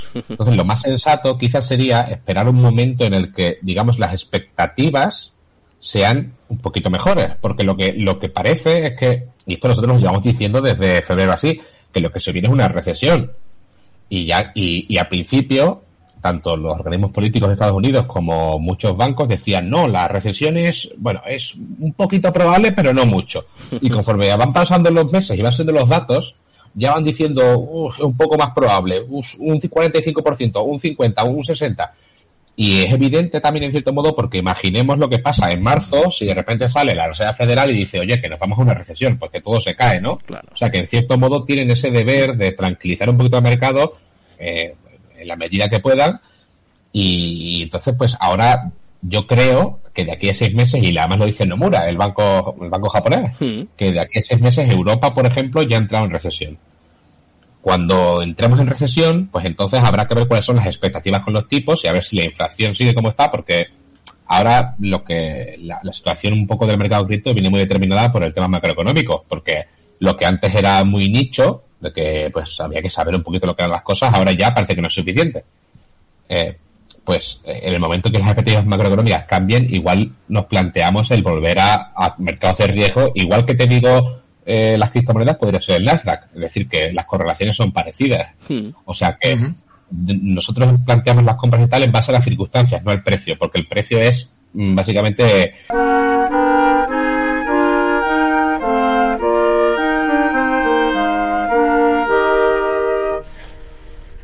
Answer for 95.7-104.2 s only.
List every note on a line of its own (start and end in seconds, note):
95.70 96.28 A#3
95.70 96.26 C#4
95.70 96.29 F#4
95.70 96.29 F#5
96.26 96.86 B3
96.26 96.84 D4
96.26 96.87 A#4
96.26 96.87 G5
96.86 97.44 C4
96.86 97.45 D#4
96.86 97.45 G#4
96.86 98.01 G#5
97.45 98.04 D4
97.45 98.03 F4
97.45 98.59 A#4
98.01 98.60 D#4
98.01 98.61 D#4
98.01 98.58 G5
98.59 99.18 A3
98.59 99.18 C4
98.59 99.16 C5
98.59 99.18 F5
99.17 99.77 A#3
99.17 99.76 F4
99.17 100.33 A#4
99.17 99.76 D5
99.76 101.49 D#4
99.76 100.06 D#4
99.76 100.92 G5
100.06 100.32 D4
100.32 100.61 C4
100.32 101.48 C5
100.63 100.92 A#3
100.93 101.48 G#3
100.93 102.08 F5
101.48 102.06 A#3
101.48 102.07 D4
101.48 103.21 A#4
102.07 103.22 D#3
102.07 103.22 G4
102.07 103.24 D#5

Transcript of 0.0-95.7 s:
Entonces, lo más sensato quizás sería esperar un momento en el que, digamos, las expectativas sean un poquito mejores. Porque lo que, lo que parece es que, y esto nosotros lo llevamos diciendo desde febrero así, que lo que se viene es una recesión. Y ya, y, y al principio, tanto los organismos políticos de Estados Unidos como muchos bancos decían, no, la recesión es, bueno, es un poquito probable, pero no mucho. Y conforme van pasando los meses y van siendo los datos, ya van diciendo un poco más probable, un 45%, un 50%, un 60%. Y es evidente también en cierto modo porque imaginemos lo que pasa en marzo si de repente sale la Reserva Federal y dice, oye, que nos vamos a una recesión, porque todo se cae, ¿no? Claro. O sea que en cierto modo tienen ese deber de tranquilizar un poquito al mercado eh, en la medida que puedan. Y entonces, pues ahora yo creo que de aquí a seis meses, y además lo dice Nomura, el banco, el banco japonés, hmm. que de aquí a seis meses Europa, por ejemplo, ya ha entrado en recesión. Cuando entremos en recesión, pues entonces habrá que ver cuáles son las expectativas con los tipos y a ver si la inflación sigue como está, porque ahora lo que la, situación un poco del mercado cripto viene muy determinada por el tema macroeconómico, porque lo que antes era muy nicho, de que pues había que saber un poquito lo que eran las cosas, ahora ya parece que no es suficiente. Eh, pues en el momento que las expectativas macroeconómicas cambien, igual nos planteamos el volver a, mercados de riesgo, igual que te digo eh, las criptomonedas podría ser el Nasdaq, es decir, que las correlaciones son parecidas. Hmm. O sea que nosotros planteamos las compras y tal en base a las circunstancias, no al precio, porque el precio es mm, básicamente